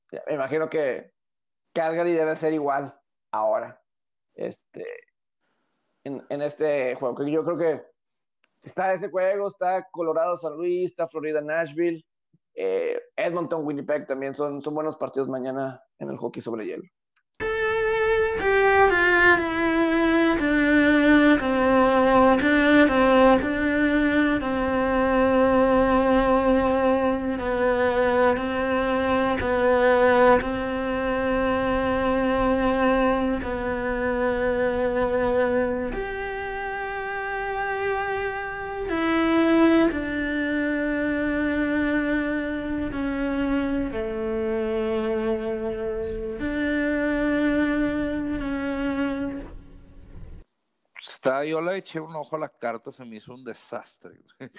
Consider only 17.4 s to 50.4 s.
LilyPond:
\new Staff \with { instrumentName = "cello" } { \time 4/4 \tempo 4 = 60 a'4 g'8 f'8 e'4 d'4 | c'4 d'8 c'8 d'4 c'4~ | c'2 b4 c'4 | b4 c'2. |
b2~ b8 g'4.~ | g'4. e'4 d'4.~ | d'4. cis'4 a4.~ | a4 d'2 cis'4 | }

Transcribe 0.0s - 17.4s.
me imagino que Calgary debe ser igual ahora. Este, en, en este juego. Yo creo que está ese juego, está Colorado, San Luis, está Florida, Nashville. Eh, Edmonton, Winnipeg también son, son buenos partidos mañana en el hockey sobre hielo.